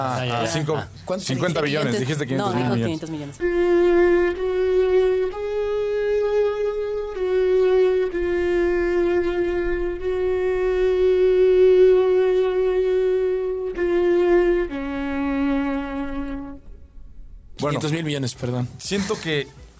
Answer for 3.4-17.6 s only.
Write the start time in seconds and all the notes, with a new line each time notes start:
3.40 F4
4.36 F#4
5.31 G#4
7.15 F#4
8.12 F4
9.99 F#4
13.76 F4
14.68 C#4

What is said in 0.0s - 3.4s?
Ah, Ah, ya, ah, ya. cinco- Ah. ¿Cuánto 50 dijiste? billones, dijiste 500 No, mil millones. 500 millones.